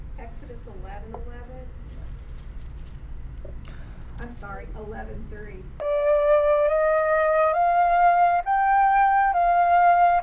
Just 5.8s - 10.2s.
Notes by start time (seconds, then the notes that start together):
5.80 D5
6.68 D#5
7.53 F5
8.45 G5
9.33 F5